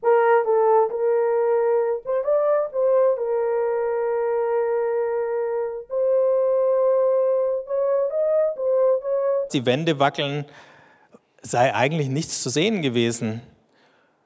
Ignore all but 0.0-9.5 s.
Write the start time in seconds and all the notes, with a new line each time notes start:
0.02 A#4
0.44 A4
0.90 A#4
2.05 C5
2.23 D5
2.72 C5
3.17 A#4
5.89 C5
7.66 C#5
8.10 D#5
8.56 C5
9.01 C#5